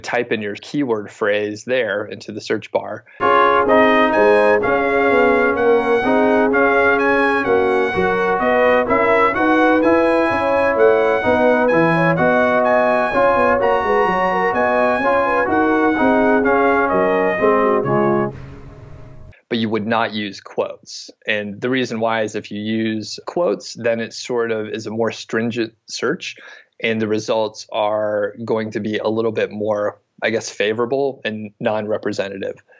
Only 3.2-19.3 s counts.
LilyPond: <<
  \new Staff \with { instrumentName = "trumpet" } { \time 4/4 \tempo 4 = 127 cis''4 dis''4 gis''4 f''4~ | f''4 fis''2 f''4 | gis''4 fis''2 dis''4 | e''4 fis''4 gis''2 |
fis''2 gis''4 fis''4 | gis''2 ais''2 | gis''2 fis''2 | f''4 dis''2 cis''4 | }
  \new Staff \with { instrumentName = "horn" } { \time 4/4 gis'2 c''4 gis'4~ | gis'4 ais'4 gis'2~ | gis'4 fis'4 ais'4 b'4 | ais'4 b'2 cis''4~ |
cis''4 b'4. cis''8 dis''4~ | dis''4 cis''4. b'8 cis''8 ais'8 | dis''4 cis''8 b'8 ais'4 gis'4~ | gis'4 ais'4 gis'8 fis'8 f'4 | }
  \new Staff \with { instrumentName = "trombone" } { \time 4/4 f'4 dis'2 cis'4~ | cis'2 dis'4 cis'4~ | cis'2 fis'2 | e'4 fis'4 e'2~ |
e'4 dis'4 e'4 fis'4~ | fis'4 f'4 fis'2~ | fis'4 f'4 fis'4 dis'4 | cis'2 c'4 gis4 | }
  \new Staff \with { instrumentName = "tuba" } { \time 4/4 cis'4 c'4 gis4 cis'4 | b4 ais4 c'4 cis'4~ | cis'4 ais4 fis4 b4 | cis'4 dis'4 e'4 cis'4 |
a4 b4 e4 b4~ | b4 cis'8 b8 ais8 gis8 fis4 | b4 cis'4 dis'4 c'4 | cis'4 fis4 gis4 cis4 | }
>>